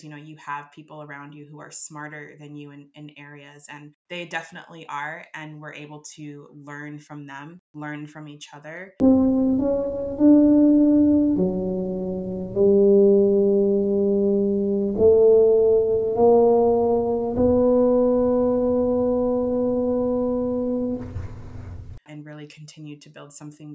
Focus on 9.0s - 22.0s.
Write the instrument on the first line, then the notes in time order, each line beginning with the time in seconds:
tuba
9.00 C4
9.58 C#4
10.17 D4
11.36 F#3
12.55 G3
14.98 A3
16.15 A#3
17.36 B3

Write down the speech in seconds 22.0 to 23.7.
and really continue to build something